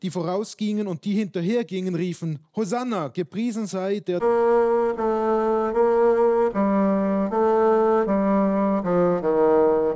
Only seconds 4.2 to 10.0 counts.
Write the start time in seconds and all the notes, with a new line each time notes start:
4.20 A#3
4.97 A3
5.73 A#3
6.54 G3
7.29 A3
8.06 G3
8.83 F3
9.21 D#3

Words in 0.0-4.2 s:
die vorausgingen und die hinterhergingen, riefen, Hosanna, gepriesen sei der,